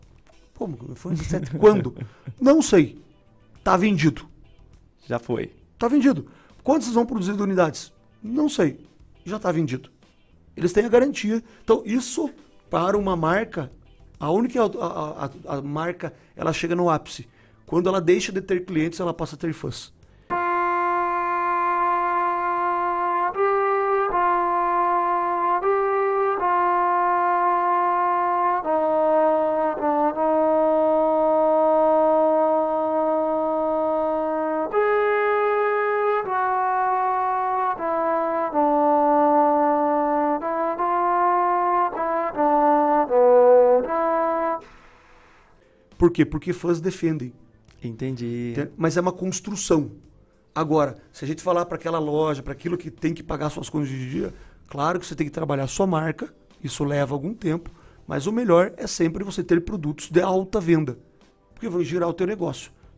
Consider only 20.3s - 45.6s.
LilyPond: \new Staff \with { instrumentName = "trombone" } { \time 4/4 \tempo 4 = 79 f'1 | g'4 f'2 g'4 | f'2. dis'4~ | dis'8 d'8 dis'2.~ |
dis'2. gis'4~ | gis'4 fis'2 e'4 | d'2~ d'8 e'8 f'4~ | f'8 e'8 d'4 b4 e'4 | }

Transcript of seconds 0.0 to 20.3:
Como? O iPhone 17? Quando? Não sei. Tá vendido. Já foi. Tá vendido. Quantos vão produzir de unidades? Não sei. Já tá vendido. Eles têm a garantia. Então, isso para uma marca, a única a, a- a- marca, ela chega no ápice. Quando ela deixa de ter clientes, ela passa a ter fãs.